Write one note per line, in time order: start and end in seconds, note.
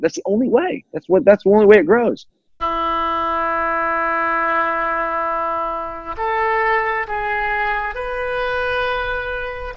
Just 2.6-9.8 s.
2.60 6.15 E4
6.17 7.06 A4
7.07 7.94 G#4
7.94 9.74 B4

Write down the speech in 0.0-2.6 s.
That's the only way. That's what that's the only way it grows.